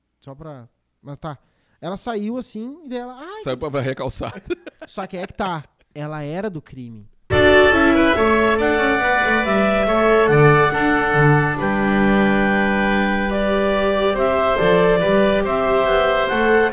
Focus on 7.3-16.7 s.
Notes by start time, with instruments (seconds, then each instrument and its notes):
7.30 double bass D4, viola F#4, oboe A4, clarinet D5
7.70 double bass C#4, viola E4, clarinet E5
7.94 oboe B4
8.15 double bass A3, viola A4, oboe C#5
8.57 double bass D4, oboe D5, clarinet F#5
8.77 double bass C#4
8.99 double bass B3, viola B4
9.25 double bass A3
9.44 double bass G3, clarinet E5
9.86 double bass A3, viola A4, oboe C#5
10.26 double bass D3, oboe D5, clarinet F#5
10.70 viola D4, double bass D4, oboe A4
11.13 double bass D3
11.58 double bass G3, oboe B4, clarinet G5
13.29 viola G4, clarinet D5
14.13 double bass C4, oboe C5, clarinet E5
14.57 double bass F3, viola A4, clarinet D5
14.99 double bass G3, viola G4, oboe B4
15.44 double bass C4, oboe C5, clarinet E5
15.85 double bass B3
16.28 double bass A3, viola A4, clarinet F#5